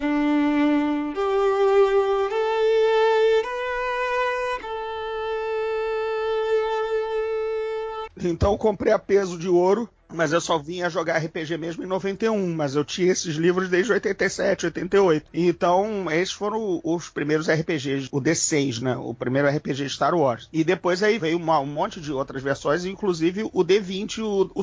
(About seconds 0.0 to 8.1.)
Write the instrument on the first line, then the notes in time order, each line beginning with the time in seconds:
violin
0.00 D4
1.14 G4
2.30 A4
3.43 B4
4.62 A4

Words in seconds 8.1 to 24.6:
Então comprei a peso de ouro mas eu só vinha jogar RPG mesmo em 91, mas eu tinha esses livros desde 87, 88. Então, esses foram os primeiros RPGs, o D6, né? O primeiro RPG Star Wars. E depois aí veio uma, um monte de outras versões, inclusive o D20, o, o